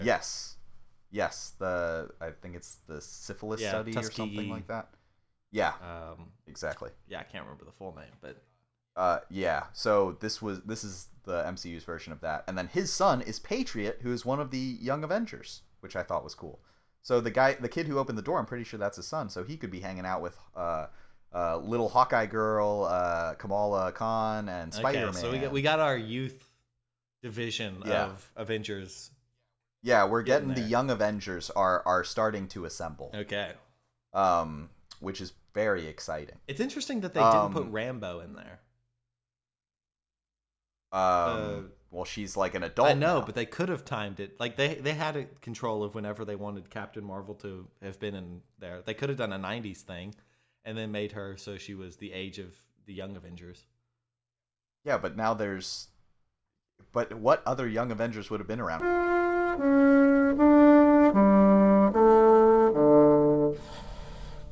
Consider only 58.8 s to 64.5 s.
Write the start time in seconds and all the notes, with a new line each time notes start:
58.80 F4
59.57 C#4
60.37 D4
61.13 G3
61.92 A3
62.73 D3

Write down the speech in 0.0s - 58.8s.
yes. Yes the i think it's the syphilis Yeah, study or something like that. Yeah Um, exactly. yeah, I can't remember the full name, but uh yeah so this was this is the mcu's version of that. And then his son is patriot who is one of the young avengers which i thought was cool. So the guy the kid who opened the door i'm pretty sure that's his son so he could be hanging out with uh uh, little Hawkeye girl, uh, Kamala Khan, and Spider Man. okay. So we got we got our youth division Yeah. of Avengers. Yeah, we're Getting getting, the young Avengers are are starting to assemble, Okay. um, which is very exciting. It's interesting that they Um, didn't put Rambeau in there. Um, Uh, well, she's like an adult. I know, now. but they could have timed it. Like they they had a control of whenever they wanted Captain Marvel to have been in there. They could have done a '90s thing, and then made her so she was the age of the Young Avengers. yeah, but now there's. But what other young Avengers would have been around?